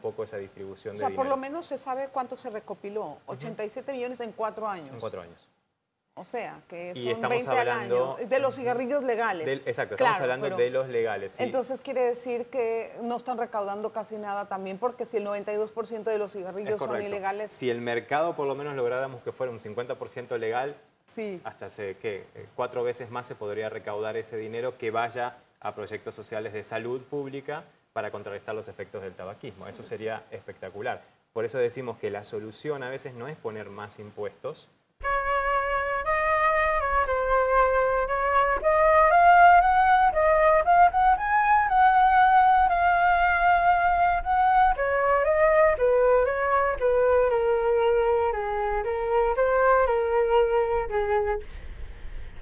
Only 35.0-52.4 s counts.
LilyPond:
\new Staff \with { instrumentName = "flute" } { \time 4/4 \tempo 4 = 117 cis''2 dis''4. cis''8 | c''2 cis''4 dis''4 | f''4 fis''4 dis''4 f''8 fis''8 | gis''4 fis''2 f''4~ |
f''2 fis''4 cis''4 | dis''4 b'4 cis''4 b'4 | ais'2 gis'4 ais'4 | c''4 ais'2 gis'4 | }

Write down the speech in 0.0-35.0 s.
poco esa distribución o sea, por lo menos se sabe cuánto se recopiló. 87 millones en cuatro años. En cuatro años. O sea, que son y estamos 20 hablando De los cigarrillos legales. exacto, estamos hablando de los legales. Entonces quiere decir que no están recaudando casi nada también, porque si el 92% de los cigarrillos son ilegales. Si el mercado por lo menos lográramos que fuera un 50% legal, hasta hace, ¿qué? cuatro veces más se podría recaudar ese dinero que vaya a proyectos sociales de salud pública para contrarrestar los efectos del tabaquismo. Eso sería espectacular. Por eso decimos que la solución a veces no es poner más impuestos,